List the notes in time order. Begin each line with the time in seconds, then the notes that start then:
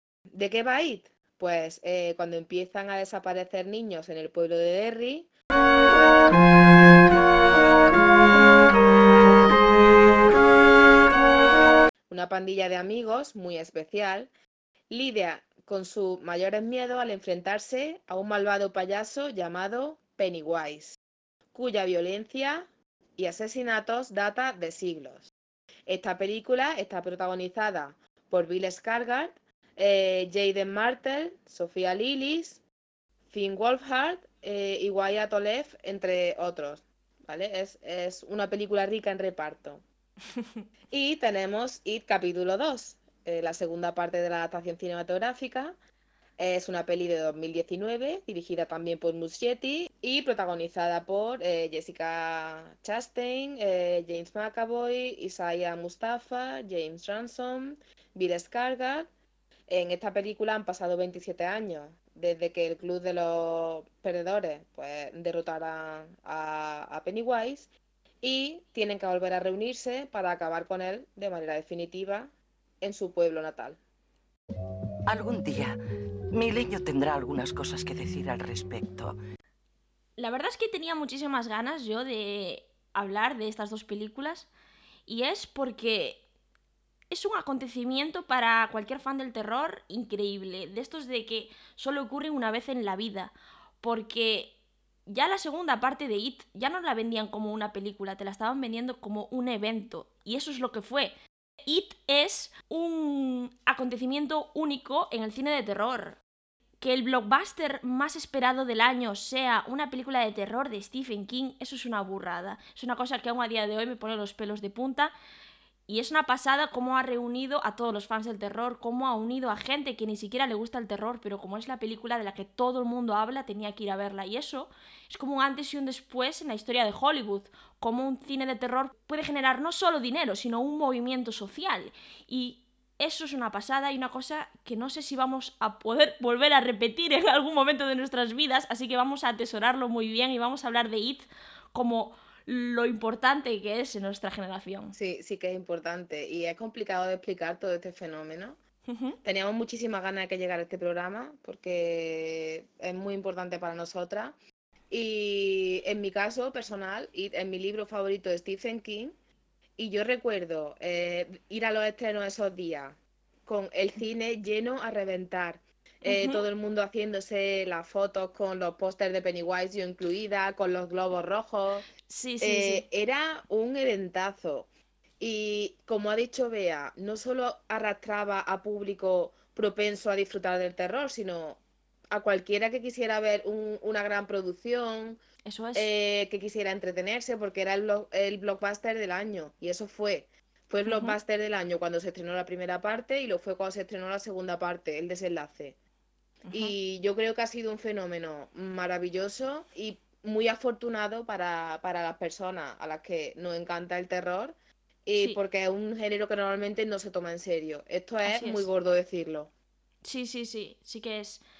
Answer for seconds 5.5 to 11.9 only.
5.50 A#3 C#4 C#5 F#5
5.93 D#4
6.31 F3 F4 C5 G#5
7.10 A#3 C#5 F#5
7.52 D#4
7.91 G#3 F4 F5
8.32 C#4
8.69 G3 A#4 D#5
9.49 G#3 G#4 C5
10.32 C#4 C#5 F5
11.10 A#3 C#4 F#5
11.49 D#4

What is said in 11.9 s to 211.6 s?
una pandilla de amigos muy especial lidia con sus mayores miedos al enfrentarse a un malvado payaso llamado Pennywise, cuya violencia y asesinatos data de siglos. Esta película está protagonizada por Bill Skarsgård, eh, Jaden Martell, Sofía Lillis, Finn Wolfhard eh, y Wyatt Olev, entre otros. ¿Vale? Es, es una película rica en reparto. Y tenemos It capítulo 2, eh, la segunda parte de la adaptación cinematográfica. Es una peli de 2019, dirigida también por Muschietti y protagonizada por eh, Jessica Chastain, eh, James McAvoy, Isaiah Mustafa, James Ransom, Bill Skarsgård. En esta película han pasado 27 años desde que el Club de los Perdedores pues, derrotara a, a Pennywise y tienen que volver a reunirse para acabar con él de manera definitiva en su pueblo natal. Algún día, mi leño tendrá algunas cosas que decir al respecto. La verdad es que tenía muchísimas ganas yo de hablar de estas dos películas y es porque es un acontecimiento para cualquier fan del terror increíble, de estos de que solo ocurren una vez en la vida, porque ya la segunda parte de It ya no la vendían como una película, te la estaban vendiendo como un evento y eso es lo que fue. It es un acontecimiento único en el cine de terror. Que el blockbuster más esperado del año sea una película de terror de Stephen King, eso es una burrada. Es una cosa que aún a día de hoy me pone los pelos de punta. Y es una pasada cómo ha reunido a todos los fans del terror, cómo ha unido a gente que ni siquiera le gusta el terror, pero como es la película de la que todo el mundo habla, tenía que ir a verla. Y eso es como un antes y un después en la historia de Hollywood, cómo un cine de terror puede generar no solo dinero, sino un movimiento social. Y eso es una pasada y una cosa que no sé si vamos a poder volver a repetir en algún momento de nuestras vidas, así que vamos a atesorarlo muy bien y vamos a hablar de It como lo importante que es en nuestra generación. Sí, sí que es importante y es complicado de explicar todo este fenómeno. Teníamos muchísimas ganas de que llegara este programa porque es muy importante para nosotras. Y en mi caso personal, y en mi libro favorito de Stephen King, y yo recuerdo eh, ir a los estrenos esos días con el cine lleno a reventar. Eh, todo el mundo haciéndose las fotos con los pósters de Pennywise, yo incluida, con los globos rojos. Sí, sí, Eh, sí. era un eventazo. Y como ha dicho Bea, no solo arrastraba a público propenso a disfrutar del terror, sino a cualquiera que quisiera ver un- una gran producción, Eso es. eh, que quisiera entretenerse, porque era el, blo- el blockbuster del año. Y eso fue. Fue el blockbuster del año cuando se estrenó la primera parte y lo fue cuando se estrenó la segunda parte, el desenlace. Y yo creo que ha sido un fenómeno maravilloso y muy afortunado para, para las personas a las que nos encanta el terror, y Sí. porque es un género que normalmente no se toma en serio. Esto es muy gordo decirlo. Sí, sí, sí, sí que es.